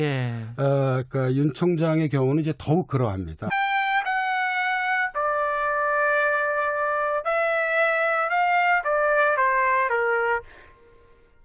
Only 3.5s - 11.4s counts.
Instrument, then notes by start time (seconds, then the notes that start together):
trumpet
3.50 G5
4.04 F#5
5.14 D5
7.24 E5
8.30 F5
8.84 D5
9.37 C5
9.89 A#4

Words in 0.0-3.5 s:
예. 어, 그러니까 윤 총장의 경우는 이제 더욱 그러합니다.